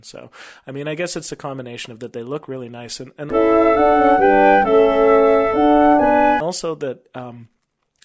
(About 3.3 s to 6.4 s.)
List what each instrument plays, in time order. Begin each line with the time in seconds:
3.30 tuba C#4, horn E4, clarinet A4, flute E5
3.75 horn D4, tuba D4, flute F#5
3.96 horn C#4
4.17 tuba G3, horn D4, clarinet B4, flute G5
4.61 tuba A3, horn C#4, clarinet A4, flute E5
5.52 tuba D4, horn D4, flute F#5
5.98 tuba B3, clarinet B4, flute G#5